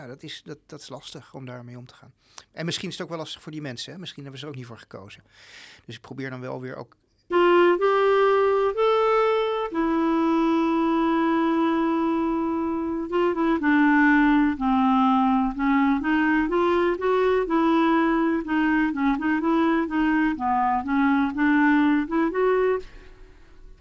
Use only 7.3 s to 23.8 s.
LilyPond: \new Staff \with { instrumentName = "clarinet" } { \time 4/4 \tempo 4 = 124 f'4 g'2 a'4~ | a'4 e'2.~ | e'1 | f'8 e'8 d'2 c'4~ |
c'4 cis'4 dis'4 f'4 | fis'4 e'2 dis'4 | cis'8 dis'8 e'4 dis'4 b4 | cis'4 d'4. e'8 fis'4 | }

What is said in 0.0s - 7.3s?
Nou, dat is, dat, dat is lastig om daarmee om te gaan. En misschien is het ook wel lastig voor die mensen. Hè? Misschien hebben ze er ook niet voor gekozen. Dus ik probeer dan wel weer ook